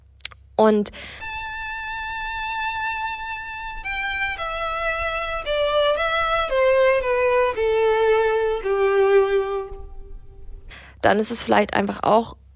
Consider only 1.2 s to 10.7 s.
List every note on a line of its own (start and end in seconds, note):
1.20 3.83 A5
3.83 4.36 G5
4.37 5.44 E5
5.45 5.96 D5
5.96 6.50 E5
6.50 7.01 C5
7.01 7.54 B4
7.55 8.61 A4
8.63 9.69 G4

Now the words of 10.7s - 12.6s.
dann ist es vielleicht einfach auch